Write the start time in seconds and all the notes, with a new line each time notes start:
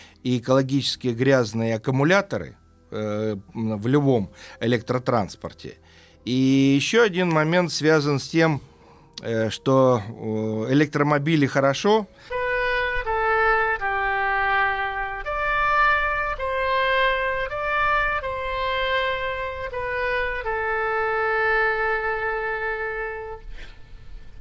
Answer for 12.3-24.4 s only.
12.30 B4
13.05 A4
13.79 G4
15.24 D5
16.38 C5
17.49 D5
18.22 C5
19.72 B4
20.44 A4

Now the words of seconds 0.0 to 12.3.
и экологически грязные аккумуляторы э, в любом электротранспорте. И еще один момент связан с тем, э, что э, электромобили хорошо,